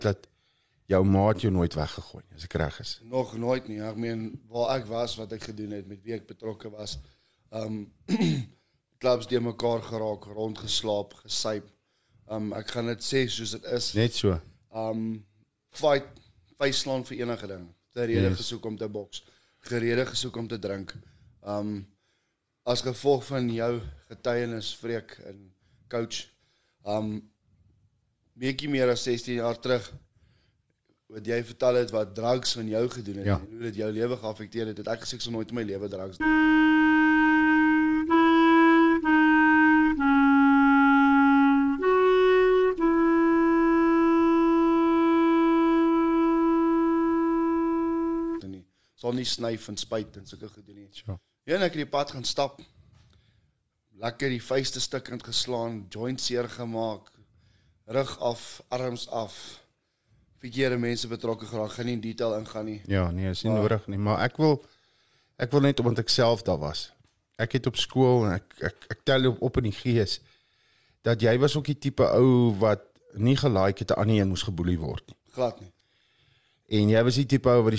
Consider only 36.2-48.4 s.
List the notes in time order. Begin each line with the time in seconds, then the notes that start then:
36.20 D#4
38.06 E4
39.00 D#4
39.95 C#4
41.79 F#4
42.77 E4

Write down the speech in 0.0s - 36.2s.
dat jou ma het jou nooit weggegooi nie, as ek reg is. Nog nooit nie. Ek meen waar ek was, wat ek gedoen het, met wie ek betrokke was. Um klubs die mekaar geraak, rondgeslaap, gesyp. Um ek gaan dit sê soos dit is. Net so um fight faceslaan vir enige ding. Ter rede yes. gesoek om te boks, gerede gesoek om te drink. Um as gevolg van jou getuienis vreek in coach um bietjie meer as 16 jaar terug wat jy vertel het wat drugs van jou gedoen het ja. en hoe dit jou lewe geaffekteer het, het ek gesê ek sal nooit in my lewe drugs